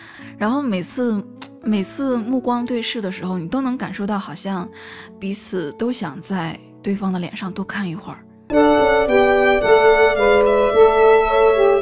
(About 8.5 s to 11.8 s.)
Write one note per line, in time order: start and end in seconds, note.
8.50 8.78 D4
8.50 9.07 A4
8.50 11.27 D5
8.50 9.08 F#5
8.79 9.07 C#4
9.07 9.62 B3
9.07 9.60 G4
9.07 9.61 G5
9.60 10.15 A3
9.60 10.15 A4
9.60 10.15 F#5
10.15 10.71 G#3
10.15 10.73 B4
10.15 10.42 F5
10.45 11.81 E5
10.72 11.81 A3
10.72 11.54 A4
11.27 11.81 C#5
11.54 11.81 G4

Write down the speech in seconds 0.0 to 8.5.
然后每次每次目光对视的时候，你都能感受到，好像彼此都想在对方的脸上多看一会儿